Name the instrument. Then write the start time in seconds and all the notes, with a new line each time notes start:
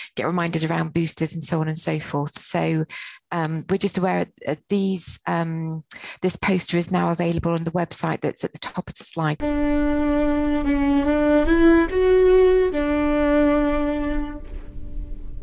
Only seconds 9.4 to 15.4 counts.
viola
9.40 D4
10.64 C#4
11.05 D4
11.46 E4
11.90 F#4
12.71 D4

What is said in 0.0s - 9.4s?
get reminders around boosters and so on and so forth. So um, we're just aware that these um, this poster is now available on the website that's at the top of the slide